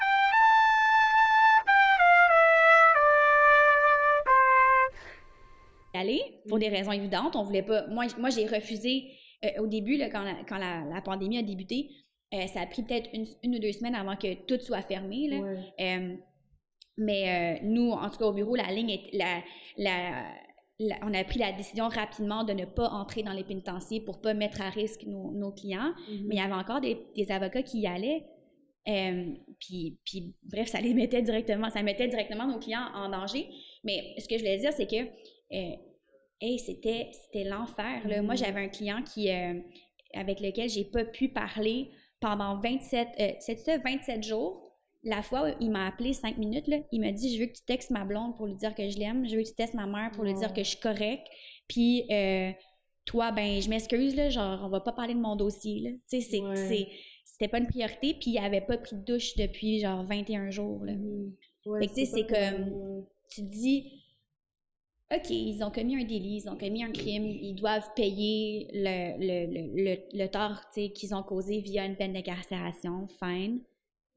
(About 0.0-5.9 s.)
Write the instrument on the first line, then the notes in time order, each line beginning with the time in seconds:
trumpet
0.00 G5
0.32 A5
1.66 G5
1.98 F5
2.29 E5
2.94 D5
4.26 C5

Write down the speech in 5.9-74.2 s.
aller pour des raisons évidentes. On voulait pas. Moi, moi, j'ai refusé euh, au début, là, quand, la, quand la, la pandémie a débuté. Euh, ça a pris peut-être une, une ou deux semaines avant que tout soit fermé. Là. Ouais. Euh, mais euh, nous, en tout cas au bureau, la ligne est la, la, la- on a pris la décision rapidement de ne pas entrer dans les pénitenciers pour pas mettre à risque nos, nos clients. Mhm. Mais il y avait encore des, des avocats qui y allaient. Euh, puis, puis bref, ça les mettait directement, ça mettait directement nos clients en danger. Mais ce que je voulais dire, c'est que euh, hey, c'était c'était l'enfer. Là. Mhm. Moi, j'avais un client qui euh, avec lequel j'ai pas pu parler pendant 27 euh, c'était 27 jours. La fois où il m'a appelé cinq minutes, là, il m'a dit Je veux que tu textes ma blonde pour lui dire que je l'aime, je veux que tu textes ma mère pour lui dire que je suis correct. Puis euh, toi, ben, je m'excuse, là, genre, on va pas parler de mon dossier, là. Tu sais, c'est, Ouais. c'est, c'était pas une priorité, puis il avait pas pris de douche depuis, genre, 21 jours, là. Mhm. Ouais, Fait que, tu sais, c'est comme- Tu te dis, OK, ils ont commis un délit, ils ont commis un crime, ils doivent payer le, le, le, le, le tort, qu'ils ont causé via une peine d'incarcération, fine.